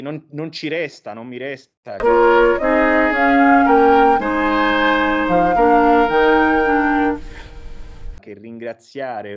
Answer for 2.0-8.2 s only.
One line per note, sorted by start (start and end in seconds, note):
2.00 2.54 A#3
2.00 2.59 F4
2.00 2.58 A#4
2.00 2.58 C#5
2.58 3.10 C4
2.58 3.13 D#4
2.58 3.65 G#4
2.58 3.12 D#5
3.10 3.64 C#4
3.10 4.18 C#4
3.10 3.67 F5
3.65 4.19 A#3
3.65 4.19 A#4
3.65 4.19 G5
4.18 5.27 G#3
4.18 5.53 D#4
4.18 5.55 C5
4.18 5.27 G#5
5.27 5.55 F3
5.27 6.08 F5
5.55 6.09 A#3
5.55 6.08 D4
5.55 7.18 A#4
6.08 7.17 D#3
6.08 6.62 D#4
6.08 7.17 G5
6.64 7.18 D4